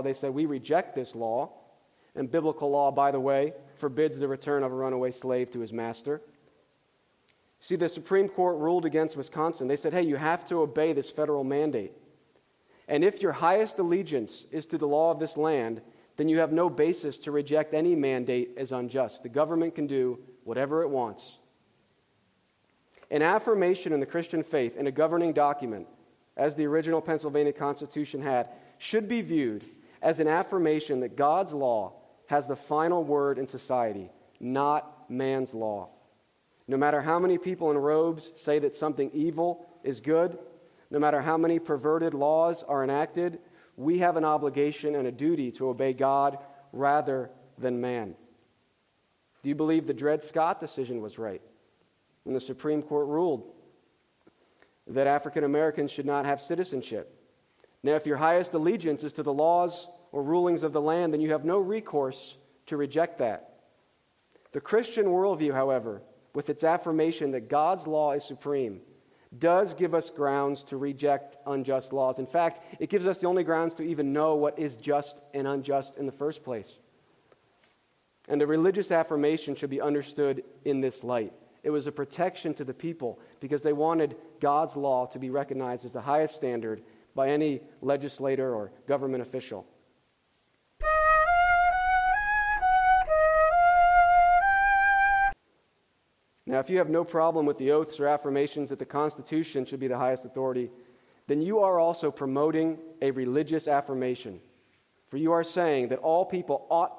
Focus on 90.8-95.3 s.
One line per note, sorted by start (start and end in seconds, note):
90.82 91.25 D#5
91.25 91.70 F5
91.70 92.13 F#5
92.13 92.58 G#5
92.59 93.04 F#5
93.07 93.50 D#5
93.50 94.40 F5
94.40 95.30 G5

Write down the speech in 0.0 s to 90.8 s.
They said, We reject this law. And biblical law, by the way, forbids the return of a runaway slave to his master. See, the Supreme Court ruled against Wisconsin. They said, hey, you have to obey this federal mandate. And if your highest allegiance is to the law of this land, then you have no basis to reject any mandate as unjust. The government can do whatever it wants. An affirmation in the Christian faith in a governing document, as the original Pennsylvania Constitution had, should be viewed as an affirmation that God's law has the final word in society, not man's law. No matter how many people in robes say that something evil is good, no matter how many perverted laws are enacted, we have an obligation and a duty to obey God rather than man. Do you believe the Dred Scott decision was right when the Supreme Court ruled that African Americans should not have citizenship? Now, if your highest allegiance is to the laws or rulings of the land, then you have no recourse to reject that. The Christian worldview, however, with its affirmation that God's law is supreme, does give us grounds to reject unjust laws. In fact, it gives us the only grounds to even know what is just and unjust in the first place. And the religious affirmation should be understood in this light. It was a protection to the people because they wanted God's law to be recognized as the highest standard by any legislator or government official.